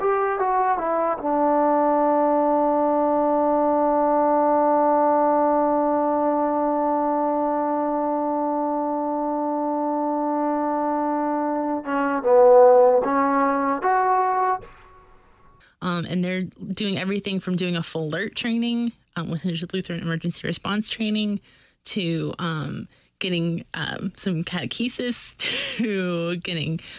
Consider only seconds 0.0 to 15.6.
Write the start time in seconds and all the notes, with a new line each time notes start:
0.00 G4
0.39 F#4
0.78 E4
1.18 D4
11.84 C#4
12.23 B3
13.03 C#4
13.82 F#4